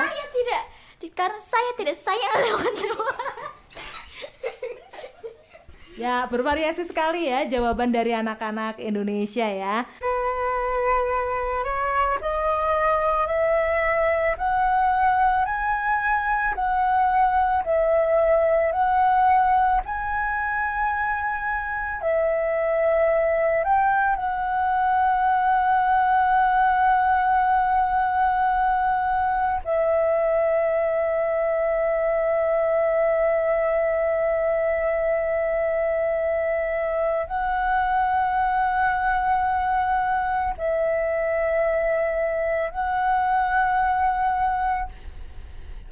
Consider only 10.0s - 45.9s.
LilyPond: \new Staff \with { instrumentName = "flute" } { \time 4/4 \tempo 4 = 55 b'4. cis''8 dis''4 e''4 | fis''4 gis''4 fis''4 e''4 | fis''4 gis''2 e''4~ | e''8 g''8 fis''2.~ |
fis''2 e''2~ | e''1~ | e''4 fis''2. | e''2 fis''2 | }